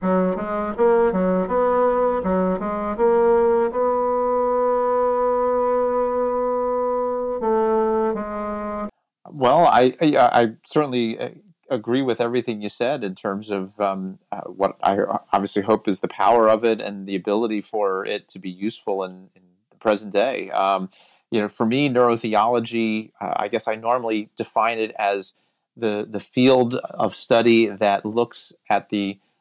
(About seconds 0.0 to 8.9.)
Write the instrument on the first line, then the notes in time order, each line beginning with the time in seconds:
bassoon
0.02 F#3
0.36 G#3
0.77 A#3
1.12 F#3
1.47 B3
2.23 F#3
2.59 G#3
2.96 A#3
3.71 B3
7.40 A3
8.13 G#3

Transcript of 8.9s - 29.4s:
Well, I, I, I certainly uh, agree with everything you said in terms of um, uh, what I obviously hope is the power of it and the ability for it to be useful in, in the present day. Um, you know, for me, neurotheology, uh, I guess I normally define it as the the field of study that looks at the